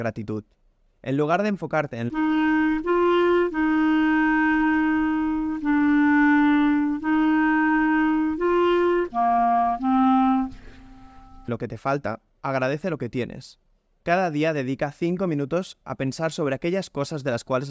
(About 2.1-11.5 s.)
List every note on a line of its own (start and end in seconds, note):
2.10 2.80 D#4
2.84 3.50 F4
3.50 5.59 D#4
5.61 7.00 D4
7.00 8.37 D#4
8.37 9.06 F4
9.11 9.78 A#3
9.78 10.48 C4